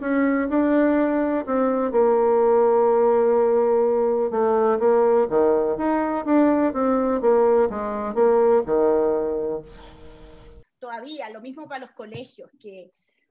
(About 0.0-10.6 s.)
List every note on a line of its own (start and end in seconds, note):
0.00 0.48 C#4
0.49 1.45 D4
1.46 1.91 C4
1.91 4.30 A#3
4.30 4.78 A3
4.79 5.27 A#3
5.29 5.77 D#3
5.77 6.25 D#4
6.25 6.73 D4
6.73 7.21 C4
7.21 7.69 A#3
7.69 8.14 G#3
8.14 8.62 A#3
8.66 9.62 D#3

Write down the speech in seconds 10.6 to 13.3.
todavía, lo mismo para los colegios, que